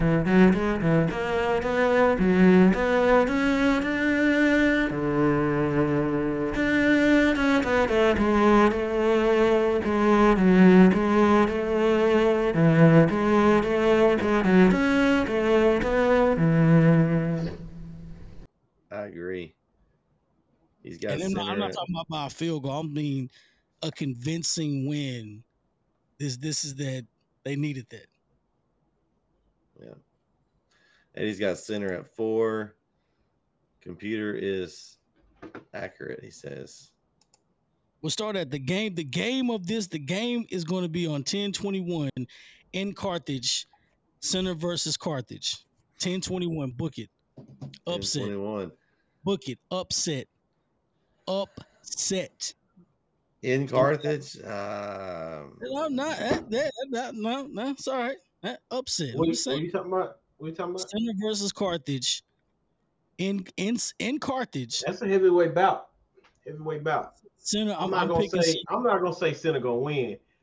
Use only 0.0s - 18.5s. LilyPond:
\new Staff \with { instrumentName = "cello" } { \time 4/4 \tempo 4 = 110 e8 fis8 gis8 e8 ais4 b4 | fis4 b4 cis'4 d'4~ | d'4 d2. | d'4. cis'8 b8 a8 gis4 |
a2 gis4 fis4 | gis4 a2 e4 | gis4 a4 gis8 fis8 cis'4 | a4 b4 e2 | }